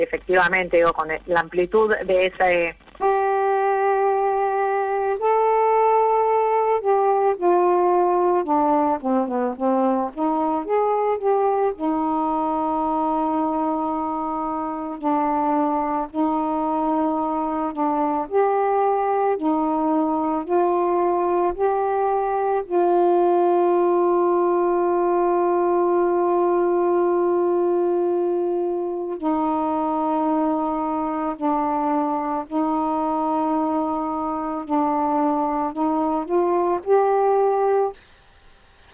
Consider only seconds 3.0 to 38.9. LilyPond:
\new Staff \with { instrumentName = "saxophone" } { \time 4/4 \tempo 4 = 55 g'2 a'4. g'8 | f'4 d'8 c'16 b16 c'8 dis'8 gis'8 g'8 | dis'2. d'4 | dis'4. d'8 g'4 dis'4 |
f'4 g'4 f'2~ | f'1 | dis'2 d'4 dis'4~ | dis'4 d'4 dis'8 f'8 g'4 | }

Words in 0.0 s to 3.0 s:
efectivamente, digo, con la amplitud de ese